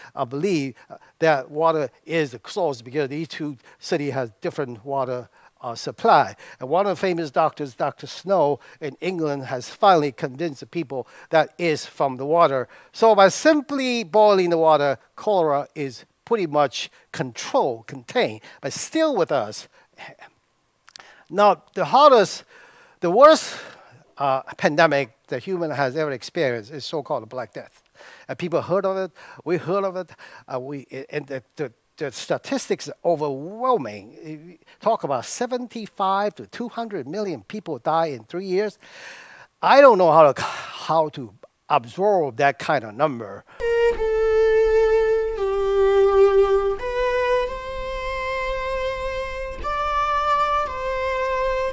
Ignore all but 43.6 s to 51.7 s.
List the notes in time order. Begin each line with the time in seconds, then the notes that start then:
43.60 A#4
43.97 A4
45.36 G4
46.79 B4
47.48 C5
49.62 D5
50.66 C5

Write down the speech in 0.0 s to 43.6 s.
uh, belief that water is the source because these two cities have different water uh, supply. And one of the famous doctors, Dr. Snow in England, has finally convinced the people that is from the water. So by simply boiling the water, cholera is pretty much controlled, contained, but still with us. Now, the hardest, the worst uh, pandemic the human has ever experienced is so-called Black Death. And people heard of it. We heard of it. Uh, we, and the, the the statistics are overwhelming. Talk about 75 to 200 million people die in three years. I don't know how to, how to absorb that kind of number.